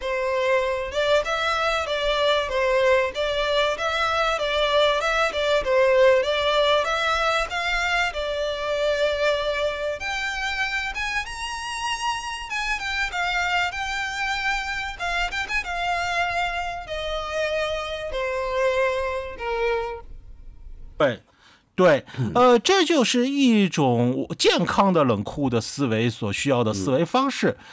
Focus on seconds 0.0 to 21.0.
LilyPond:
\new Staff \with { instrumentName = "violin" } { \time 4/4 \tempo 4 = 96 c''4. d''8 e''4 d''4 | c''4 d''4 e''4 d''4 | e''8 d''8 c''4 d''4 e''4 | f''4 d''2. |
g''4. gis''8 ais''2 | gis''8 g''8 f''4 g''2 | f''8 g''16 gis''16 f''2 dis''4~ | dis''4 c''2 ais'4 | }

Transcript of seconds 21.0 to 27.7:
对，对，呃，这就是一种健康的冷酷的思维所需要的思维方式。